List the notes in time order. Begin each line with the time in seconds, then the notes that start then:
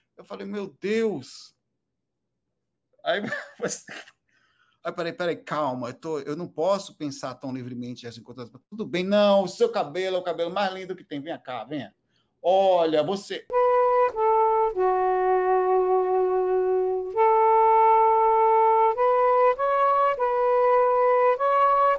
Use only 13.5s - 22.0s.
13.50 B4
14.13 A4
14.73 F#4
17.14 A4
18.94 B4
19.56 C#5
20.17 B4
21.37 C#5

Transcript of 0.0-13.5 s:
Eu falei, meu Deus, Aí. Aí, peraí, peraí, calma, eu, tô, eu não posso pensar tão livremente assim quanto Tudo bem, não, o seu cabelo é o cabelo mais lindo que tem. Vem cá, venha. Olha, você.